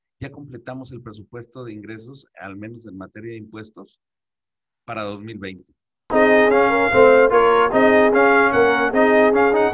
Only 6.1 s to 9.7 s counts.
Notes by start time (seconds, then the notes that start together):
6.10 C4 D#4 G#4 D#5
6.47 C#4 F5
6.69 A#4
6.91 A3 C4 C5
7.29 A#3 F4 A#4 C#5
7.70 C4 D#4 G#4 D#5
8.12 C#4 F5
8.52 A#3 A#4 F#5
8.90 C4 D#4 G#4 D#5
9.31 C#4 F5
9.52 D#4 F#5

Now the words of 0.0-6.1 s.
ya completamos el presupuesto de ingresos, al menos en materia de impuestos, para 2020.